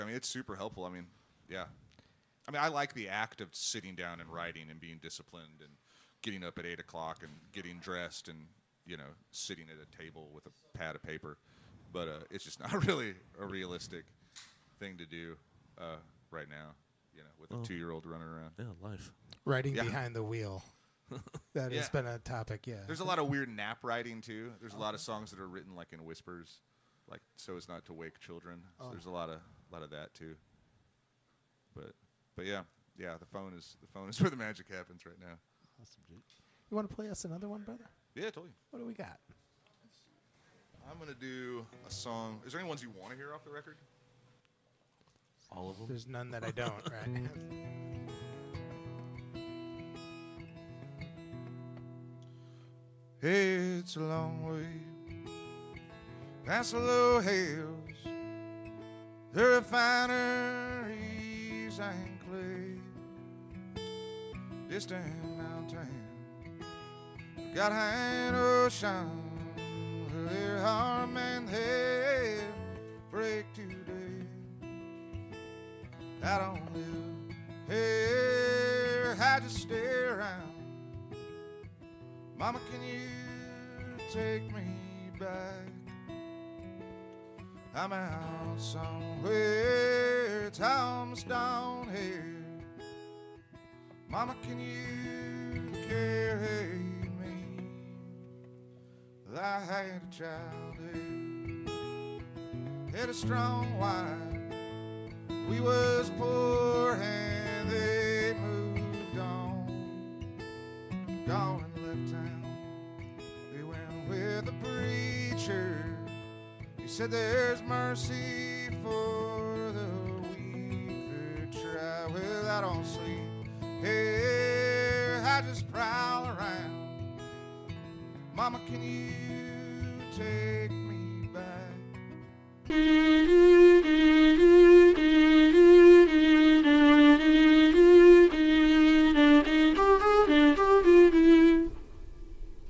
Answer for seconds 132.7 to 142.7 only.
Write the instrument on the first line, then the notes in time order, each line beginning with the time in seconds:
viola
132.70 D#4
133.26 F4
133.83 D#4
134.37 F4
134.96 D#4
135.52 F4
136.06 D#4
136.63 D4
137.19 D#4
137.73 F4
138.32 D#4
139.14 D4
139.45 D#4
139.76 G4
140.00 G#4
140.27 D4
140.56 G4
140.84 F4
141.11 E4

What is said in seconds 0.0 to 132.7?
I mean, it's super helpful. I mean, yeah. I mean, I like the act of sitting down and writing and being disciplined and getting up at eight o'clock and getting dressed and you know sitting at a table with a pad of paper. But uh, it's just not really a realistic thing to do uh, right now. You know, with a Well- two-year-old running around. yeah, life. Writing Yeah. behind the wheel. That has Yeah. been a topic, yeah. There's a lot of weird nap writing too. There's a lot of songs that are written like in whispers, like so as not to wake children. So Oh. there's a lot of lot of that too. But but yeah, yeah. The phone is the phone is where the magic happens right now. Awesome, dude. You want to play us another one, brother? Yeah, totally. What do we got? I'm gonna do a song. Is there any ones you want to hear off the record? All of them. There's none that I don't, right? It's a long way past the low hills, the refineries and clay, distant mountain, got an ocean, their arm and head break today. I don't live here, I just stay around. Mama, can you take me back? I'm out somewhere, it's almost down here. Mama, can you carry me? I had a child childhood, had a strong wife. We was poor and they moved on gone and left town. They went with the preacher. He said there's mercy for I don't sleep here. I just prowl around. Mama, can you take me back?